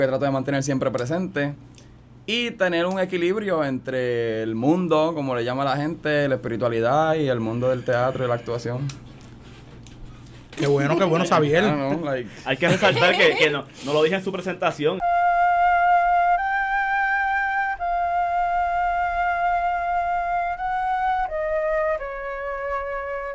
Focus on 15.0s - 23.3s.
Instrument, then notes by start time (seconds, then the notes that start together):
flute
15.00 F5
16.37 G5
17.78 F5
20.57 F#5
21.28 D#5
21.98 C#5